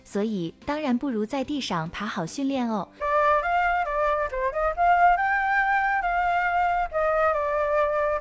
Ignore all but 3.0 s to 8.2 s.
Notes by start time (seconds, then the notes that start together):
3.00 D5
3.42 F5
3.85 D5
4.31 C5
4.52 D#5
4.76 F5
5.16 G5
6.02 F5
6.91 D#5
7.33 D5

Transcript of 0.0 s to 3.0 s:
所以当然不如在地上爬好训练哦。